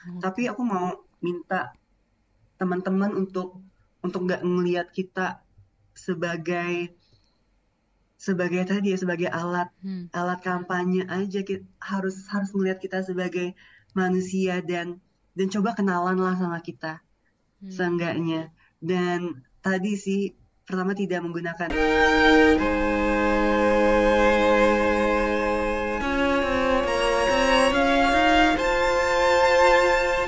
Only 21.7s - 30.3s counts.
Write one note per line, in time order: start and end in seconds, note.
21.70 22.56 D#4
21.70 26.00 D#4
21.70 22.57 A#4
21.70 22.58 G5
22.57 26.00 G#3
22.57 26.00 C5
22.57 26.86 G#5
26.00 26.42 C#4
26.00 30.28 F4
26.00 28.56 C#5
26.42 26.84 C4
26.84 27.27 A#3
26.84 27.72 A#5
27.29 27.71 C4
27.71 28.12 C#4
27.71 28.58 F5
28.12 28.55 D#4
28.56 30.28 F4
28.56 30.27 C5
28.56 30.28 A5